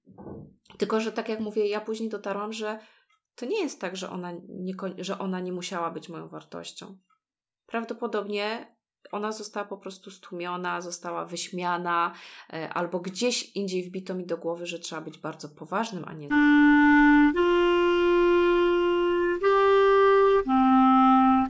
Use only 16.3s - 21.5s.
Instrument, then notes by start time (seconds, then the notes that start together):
clarinet
16.30 D4
17.33 F4
19.40 G4
20.44 C4